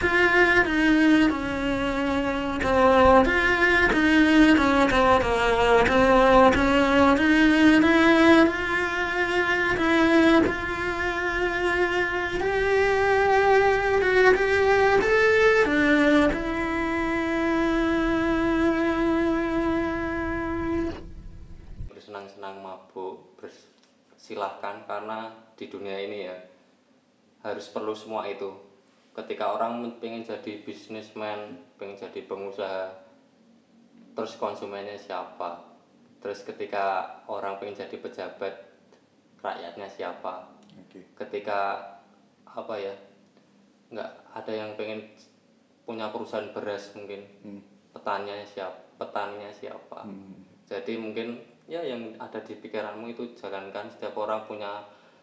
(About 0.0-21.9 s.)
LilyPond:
\new Staff \with { instrumentName = "cello" } { \time 4/4 \tempo 4 = 92 f'4 dis'4 cis'2 | c'4 f'4 dis'4 cis'8 c'8 | ais4 c'4 cis'4 dis'4 | e'4 f'2 e'4 |
f'2. g'4~ | g'4. fis'8 g'4 a'4 | d'4 e'2.~ | e'1 | }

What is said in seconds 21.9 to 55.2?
bersenang-senang mabuk bers- silahkan karena di dunia ini ya harus perlu semua itu. Ketika orang pengen jadi bisnismen, pengen jadi pengusaha, terus konsumennya siapa? Terus ketika orang pengen jadi pejabat, rakyatnya siapa? Oke. ketika apa ya nggak ada yang pengen punya perusahaan beras mungkin petaninya siapa petaninya siapa jadi mungkin ya yang ada di pikiranmu itu jalankan. Setiap orang punya